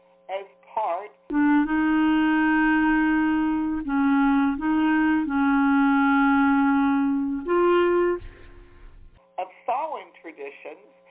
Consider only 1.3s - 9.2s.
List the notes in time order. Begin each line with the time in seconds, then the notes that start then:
1.30 D4
1.65 D#4
3.84 C#4
4.57 D#4
5.25 C#4
7.45 F4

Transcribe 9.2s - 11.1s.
of Samhain traditions,